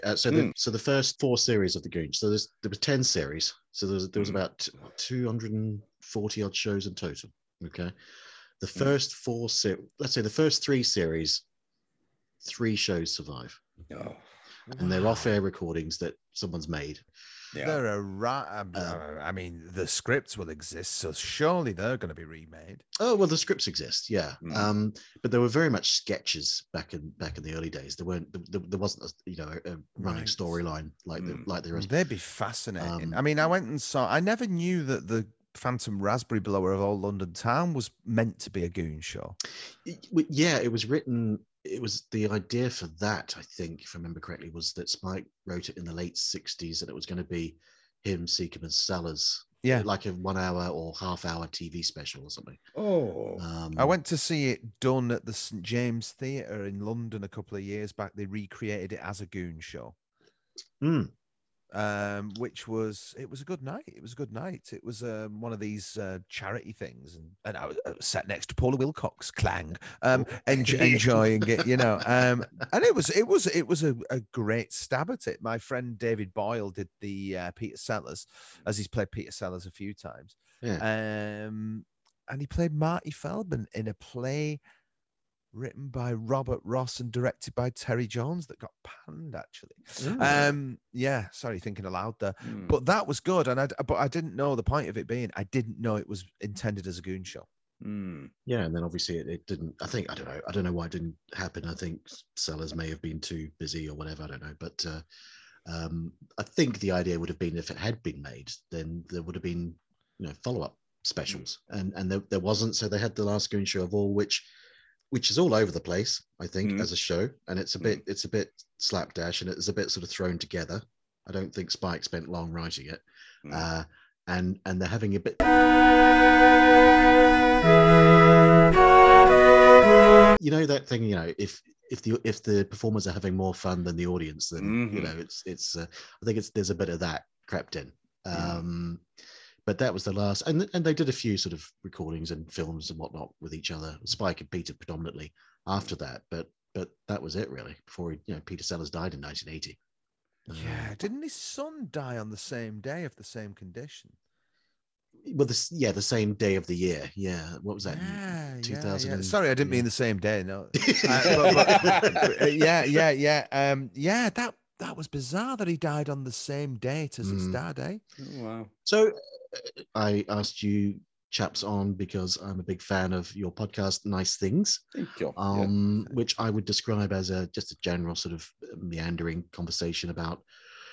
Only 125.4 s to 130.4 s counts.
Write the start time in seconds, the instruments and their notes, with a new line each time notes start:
125.40 cello B3, clarinet D#4, viola B4, flute F#5
127.62 cello E3, clarinet G#4, flute E5
128.71 cello A#3, clarinet F#4, viola C#5, flute F#5
129.26 cello B3, viola B4, flute D#5
129.80 cello G#3, clarinet G#4, flute E5